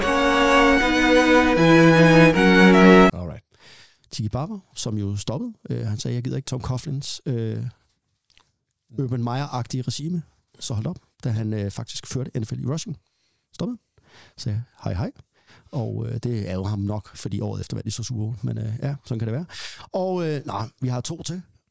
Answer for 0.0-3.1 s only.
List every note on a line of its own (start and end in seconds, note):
0.00 0.80 A#3
0.00 0.81 C#4
0.00 0.77 C#5
0.00 1.55 F#5
0.81 1.56 B3
0.81 1.57 D#4
0.81 2.32 B4
1.56 2.33 E3
1.56 1.94 E4
1.56 2.33 G#5
1.94 2.33 D#4
2.32 3.10 F#3
2.32 3.10 C#4
2.32 3.09 A#4
2.32 2.73 F#5
2.73 3.10 E5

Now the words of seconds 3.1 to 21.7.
Alright. Tiki Barber, som jo stoppede. Øh, han sagde, jeg gider ikke Tom Coughlins øh, Urban Meyer-agtige regime. Så hold op, da han øh, faktisk førte NFL i rushing. Stoppede. Så hej hej. Og øh, det er jo ham nok, fordi året efter vandt de så Bowl. Men øh, ja, sådan kan det være. Og øh, nej, vi har to til.